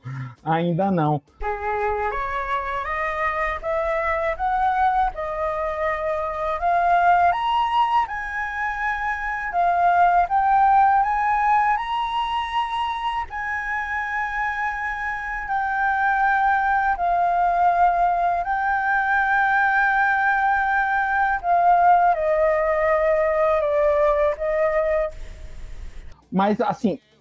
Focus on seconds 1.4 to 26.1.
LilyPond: \new Staff \with { instrumentName = "flute" } { \time 4/4 \tempo 4 = 81 gis'4 cis''4 dis''4 e''4 | fis''4 dis''2 f''4 | ais''4 gis''2 f''4 | g''4 gis''4 ais''2 |
gis''2. g''4~ | g''4 f''2 g''4~ | g''2. f''4 | dis''2 d''4 dis''4 | }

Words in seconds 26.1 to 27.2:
Mas assim,